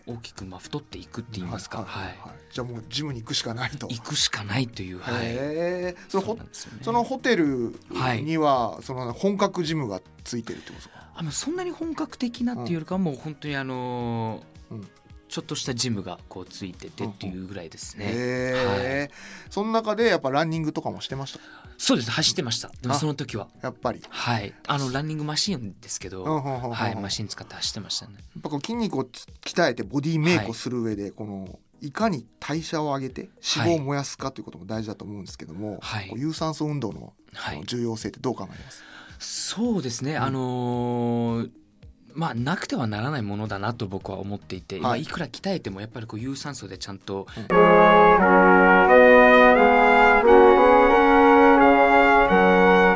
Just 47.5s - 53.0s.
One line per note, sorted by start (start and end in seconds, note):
47.50 48.17 F3
47.50 48.18 G#3
47.50 48.18 G#4
47.50 48.19 C#5
48.17 48.85 F#3
48.17 48.87 C#4
48.17 49.54 F#4
48.17 48.88 A#4
48.85 49.53 B3
48.85 50.23 B3
48.85 49.55 D#5
49.55 50.21 G#3
49.55 50.23 G#4
49.55 50.23 F5
50.21 50.55 A#3
50.21 52.95 C#4
50.21 50.58 F#4
50.21 51.60 F#5
50.55 50.89 B3
50.55 50.89 G#4
50.89 51.61 C#4
50.89 51.56 A#4
51.56 52.29 C#3
51.56 52.25 G#4
51.56 52.28 F5
52.28 52.95 F#3
52.28 52.95 A#4
52.28 52.95 F#5